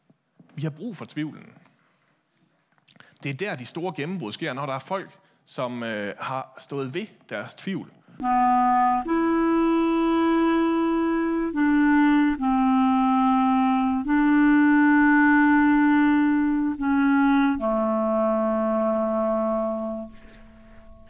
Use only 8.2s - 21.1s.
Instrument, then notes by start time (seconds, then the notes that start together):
clarinet
8.20 B3
9.05 E4
11.53 D4
12.39 C4
14.04 D4
16.78 C#4
17.58 A3